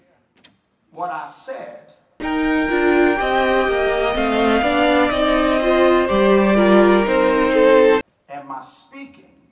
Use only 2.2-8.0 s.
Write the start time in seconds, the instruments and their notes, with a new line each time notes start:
2.20 viola D#4, cello D#4, violin A#4 G5
2.69 cello D4, viola F4
3.15 cello C4, viola G4, violin D#5
3.67 cello A#3
4.14 cello A3, viola C4, violin F5
4.61 cello B3, viola D4, violin D5
5.09 cello C4, viola D#4, violin D#5
5.61 viola F4, violin C5
6.07 cello G3, viola G4, violin D5
6.55 viola F4, violin A#4
7.03 cello C4, viola D#4, violin C5
7.53 violin A4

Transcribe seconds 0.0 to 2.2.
What I said